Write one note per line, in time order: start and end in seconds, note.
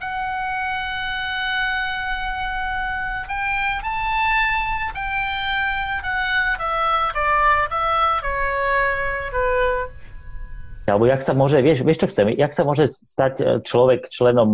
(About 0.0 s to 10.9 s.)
0.00 3.28 F#5
3.28 3.83 G5
3.83 4.93 A5
4.94 6.03 G5
6.03 6.58 F#5
6.58 7.13 E5
7.14 7.69 D5
7.70 8.22 E5
8.22 9.32 C#5
9.32 9.87 B4